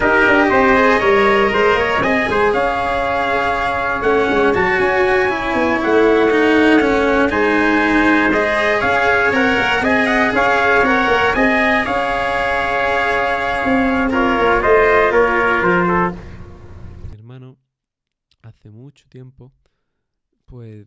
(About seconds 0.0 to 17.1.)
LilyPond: <<
  \new Staff \with { instrumentName = "trumpet" } { \time 4/4 \tempo 4 = 119 dis''1 | gis''4 f''2. | fis''4 a''8 gis''2 fis''8~ | fis''2~ fis''8 gis''4.~ |
gis''8 dis''4 f''4 fis''4 gis''8 | fis''8 f''4 fis''4 gis''4 f''8~ | f''1 | cis''4 dis''4 cis''4 c''4 | }
  \new Staff \with { instrumentName = "trumpet" } { \time 4/4 ais'4 c''4 cis''4 c''8 cis''8 | dis''8 c''8 cis''2.~ | cis''1~ | cis''2~ cis''8 c''4.~ |
c''4. cis''2 dis''8~ | dis''8 cis''2 dis''4 cis''8~ | cis''1 | f'4 c''4 ais'4. a'8 | }
  \new Staff \with { instrumentName = "cello" } { \time 4/4 g'4. gis'8 ais'2 | gis'1 | cis'4 fis'4. e'4.~ | e'8 dis'4 cis'4 dis'4.~ |
dis'8 gis'2 ais'4 gis'8~ | gis'4. ais'4 gis'4.~ | gis'1 | ais'4 f'2. | }
  \new Staff \with { instrumentName = "tuba" } { \time 4/4 dis'8 d'8 c'4 g4 gis8 ais8 | c'8 gis8 cis'2. | a8 gis8 fis8 cis'4. b8 a8~ | a2~ a8 gis4.~ |
gis4. cis'4 c'8 ais8 c'8~ | c'8 cis'4 c'8 ais8 c'4 cis'8~ | cis'2. c'4~ | c'8 ais8 a4 ais4 f4 | }
>>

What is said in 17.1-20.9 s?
hermano hace mucho tiempo, pues